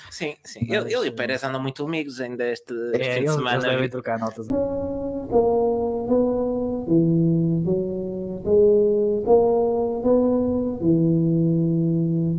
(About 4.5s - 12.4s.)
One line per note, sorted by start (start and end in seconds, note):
4.50 5.29 C#4
5.31 6.08 A#3
6.08 6.86 B3
6.87 7.65 E3
7.65 8.44 F#3
8.45 9.24 G#3
9.26 10.03 A#3
10.03 10.80 B3
10.80 12.38 E3